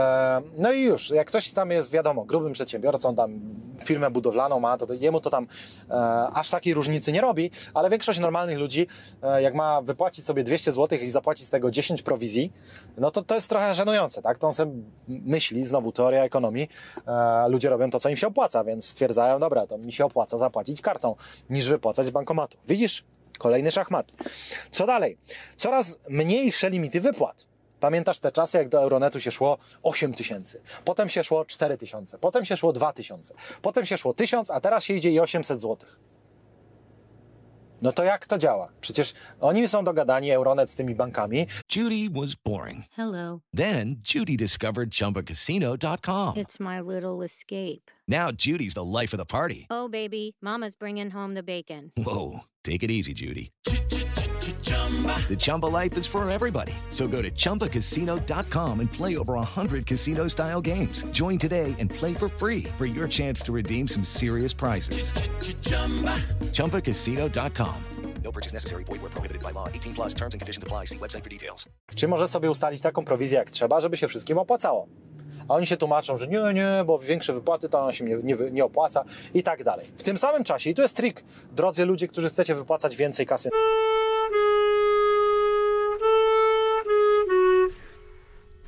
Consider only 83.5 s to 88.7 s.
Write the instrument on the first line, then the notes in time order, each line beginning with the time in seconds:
clarinet
83.50 A4
84.30 G#4
85.99 A4
86.85 G#4
87.26 F#4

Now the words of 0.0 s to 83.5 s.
No i już, jak ktoś tam jest, wiadomo, grubym przedsiębiorcą, tam firmę budowlaną ma, to, jemu to tam e, aż takiej różnicy nie robi, ale większość normalnych ludzi, e, jak ma wypłacić sobie 200 zł i zapłacić z tego 10 prowizji, no to to jest trochę żenujące, tak? To on sobie myśli, znowu teoria ekonomii, e, ludzie robią to, co im się opłaca, więc stwierdzają, dobra, to mi się opłaca zapłacić kartą, niż wypłacać z bankomatu. Widzisz? Kolejny szachmat. Co dalej? Coraz mniejsze limity wypłat. Pamiętasz te czasy, jak do Euronetu się szło 8 tysięcy, potem się szło 4 tysiące, potem się szło 2 tysiące, potem się szło 1000, a teraz się idzie i 800 złotych. No to jak to działa? Przecież oni są dogadani, Euronet z tymi bankami. Judy was boring. Hello. Then Judy discovered ChumbaCasino.com. It's my little escape. Now Judy's the life of the party. Oh, baby, mama's bringing home the bacon. Whoa, take it easy, Judy. The Chumba life is for everybody. So go to ChumbaCasino.com and play over 100 casino style games. Join today and play for free for your chance to redeem some serious prizes. ChumbaCasino.com. No purchase necessary. Void where prohibited by law. 18 plus terms and conditions apply. See website for details. Czy może sobie ustalić taką prowizję jak trzeba, żeby się wszystkim opłacało? A oni się tłumaczą, że nie, nie, bo większe wypłaty to ona się nie, nie, nie opłaca i tak dalej. W tym samym czasie, i tu jest trik, drodzy ludzie, którzy chcecie wypłacać więcej kasy